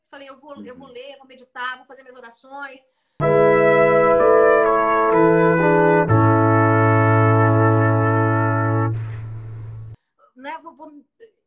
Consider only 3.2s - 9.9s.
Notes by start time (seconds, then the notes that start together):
3.20 G#3 E4 B4 E5
4.18 A3 D5
4.63 A4 C#5
5.11 E3 B4
5.59 D4 G#4
6.07 A2 C#4 E4 A4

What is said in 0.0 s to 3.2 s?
Falei, eu vou, uhum. eu vou uhum. ler, vou meditar, vou fazer minhas orações,